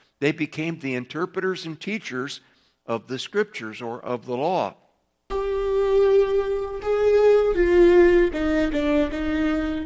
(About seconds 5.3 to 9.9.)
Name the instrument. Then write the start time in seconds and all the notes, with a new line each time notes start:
viola
5.30 G4
6.82 G#4
7.54 F4
8.33 D#4
8.72 D4
9.11 D#4